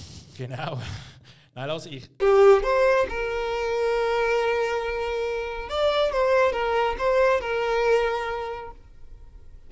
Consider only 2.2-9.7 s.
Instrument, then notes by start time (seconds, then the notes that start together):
violin
2.20 G4
2.63 C5
3.09 A#4
5.69 D5
6.12 C5
6.52 A#4
6.98 C5
7.40 A#4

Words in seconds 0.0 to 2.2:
Genau. Nein, also ich,